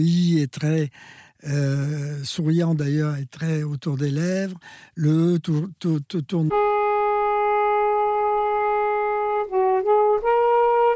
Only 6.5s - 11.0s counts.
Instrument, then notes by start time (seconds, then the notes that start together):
saxophone
6.50 G#4
9.47 F#4
9.82 G#4
10.22 A#4